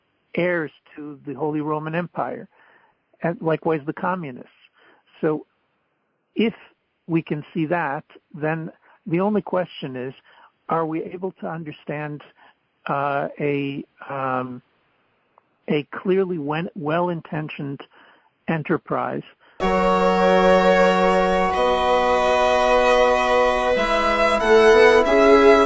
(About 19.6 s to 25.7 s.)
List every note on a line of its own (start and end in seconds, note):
19.60 21.53 F#3
19.60 23.75 F#4
19.60 21.51 A#4
19.60 21.52 C#5
21.51 23.76 B3
21.51 24.38 B4
21.51 23.76 D#5
23.75 24.40 G#3
23.75 25.65 E4
23.75 24.40 E5
24.40 24.71 A3
24.40 25.04 A4
24.40 25.03 F#5
24.71 25.03 B3
25.05 25.65 C#4
25.05 25.65 G#4
25.05 25.65 E5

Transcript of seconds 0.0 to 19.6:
heirs to the Holy Roman Empire, and likewise the communists. So, if we can see that, then the only question is, are we able to understand uh, a um, a clearly well-intentioned enterprise,